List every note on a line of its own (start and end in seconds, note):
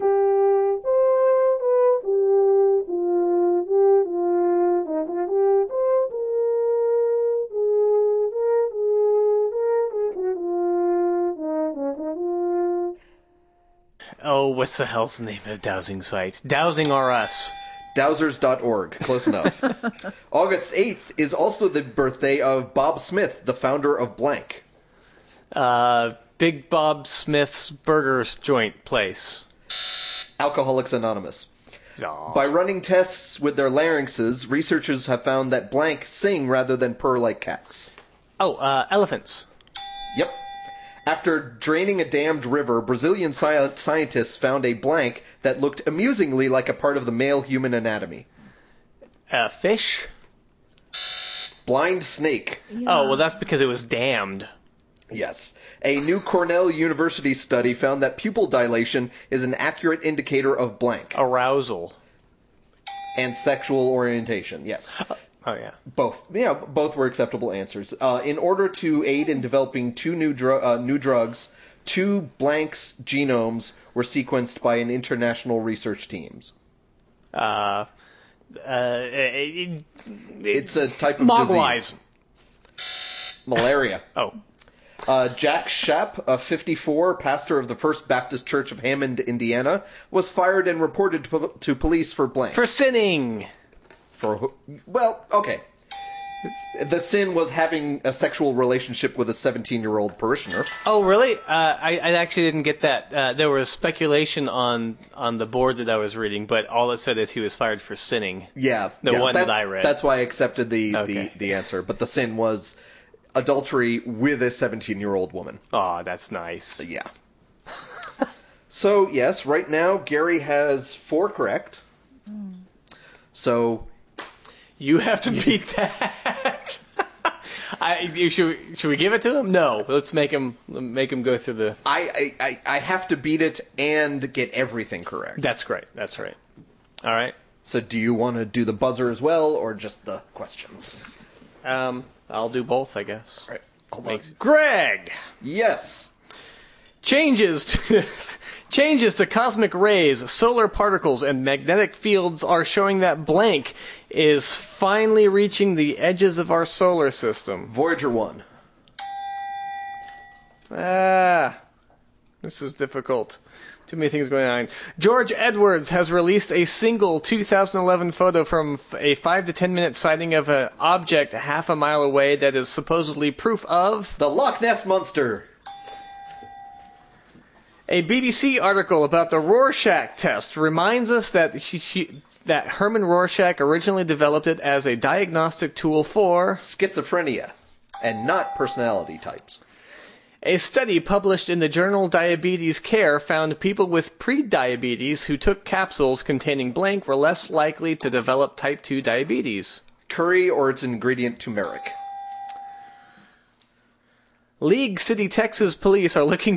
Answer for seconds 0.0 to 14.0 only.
0.00 0.81 G4
0.84 1.60 C5
1.60 2.00 B4
2.03 2.85 G4
2.87 3.66 F4
3.66 4.04 G4
4.04 4.85 F4
4.85 5.06 D#4
5.07 5.27 F4
5.27 5.68 G4
5.69 6.10 C5
6.10 7.50 A#4
7.50 8.31 G#4
8.31 8.71 A#4
8.71 9.51 G#4
9.51 9.90 A#4
9.90 10.11 G#4
10.15 10.35 F#4
10.35 11.36 F4
11.36 11.74 D#4
11.74 11.94 C#4
11.96 12.15 D#4
12.15 12.96 F4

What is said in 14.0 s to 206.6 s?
Oh, what's the hell's the name of the dowsing site? Dowsing R Us. Dowsers.org. Close enough. August 8th is also the birthday of Bob Smith, the founder of Blank. Uh, Big Bob Smith's Burgers joint place. Alcoholics Anonymous. Aw. By running tests with their larynxes, researchers have found that blank sing rather than purr like cats. Oh, uh, elephants. Yep. After draining a dammed river, Brazilian sci- scientists found a blank that looked amusingly like a part of the male human anatomy. A fish. Blind snake. Oh, well, that's because it was damned. Yes. A new Cornell University study found that pupil dilation is an accurate indicator of blank Arousal. and sexual orientation. Yes. Uh, Oh yeah. Both, yeah, both were acceptable answers. Uh, in order to aid in developing two new dru- uh, new drugs, two blanks genomes were sequenced by an international research teams. Uh, uh, it, It's a type of Mogwais. disease. Malaria. Oh, Uh, Jack Schaap, a 54, pastor of the First Baptist Church of Hammond, Indiana, was fired and reported to, to police for blank. for sinning. For who- well, okay. The sin was having a sexual relationship with a 17-year-old parishioner. Oh, really? Uh, I, I actually didn't get that. Uh, there was speculation on on the board that I was reading, but all it said is he was fired for sinning. Yeah, The yeah, one that I read. That's why I accepted the, Okay. the the answer. But the sin was adultery with a 17-year-old woman. Oh, that's nice. Yeah. so yes, right now Gary has four correct. So You have to beat that. I, you, should should we give it to him? No. Let's make him make him go through the. I, I, I I have to beat it and get everything correct. That's great. That's right. All right. So do you want to do the buzzer as well, or just the questions? Um, I'll do both, I guess. All right. Hold on. Greg. Yes. Changes to changes to cosmic rays, solar particles, and magnetic fields are showing that blank is finally reaching the edges of our solar system. Voyager one. Ah, this is difficult. Too many things going on. George Edwards has released a single 2011 photo from a 5 to 10 minute sighting of an object half a mile away that is supposedly proof of The Loch Ness monster. A BBC article about the Rorschach test reminds us that he, he- that Hermann Rorschach originally developed it as a diagnostic tool for Schizophrenia, and not personality types. a study published in the journal Diabetes Care found people with pre-diabetes who took capsules containing blank were less likely to develop type 2 diabetes. Curry or its ingredient turmeric. League City, Texas police are looking